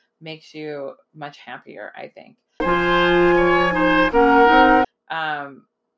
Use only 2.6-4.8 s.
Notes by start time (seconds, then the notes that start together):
2.60 F3 F4 C5 G#5
3.36 C#5
3.70 D#4 C5
4.11 A#3 C#4 A#4 F#5
4.44 C4 D#4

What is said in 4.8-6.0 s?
Um